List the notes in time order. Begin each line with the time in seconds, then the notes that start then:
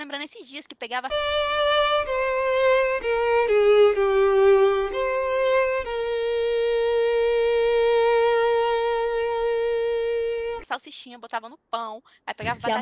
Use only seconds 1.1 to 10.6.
1.10 D5
2.06 C5
3.02 A#4
3.48 G#4
3.95 G4
4.92 C5
5.84 A#4